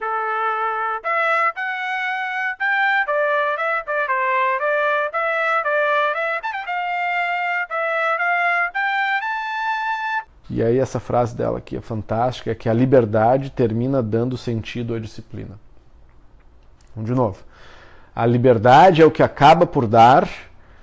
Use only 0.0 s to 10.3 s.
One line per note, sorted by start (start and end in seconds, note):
0.00 1.03 A4
1.03 1.54 E5
1.55 2.58 F#5
2.59 3.06 G5
3.06 3.57 D5
3.57 3.83 E5
3.86 4.08 D5
4.08 4.59 C5
4.59 5.10 D5
5.12 5.63 E5
5.63 6.14 D5
6.14 6.40 E5
6.42 6.52 A5
6.52 6.65 G5
6.66 7.68 F5
7.69 8.18 E5
8.18 8.69 F5
8.73 9.21 G5
9.21 10.23 A5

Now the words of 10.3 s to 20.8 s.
e aí essa frase dela aqui é fantástica, é que a liberdade termina dando sentido à disciplina. Vamos de novo. A liberdade é o que acaba por dar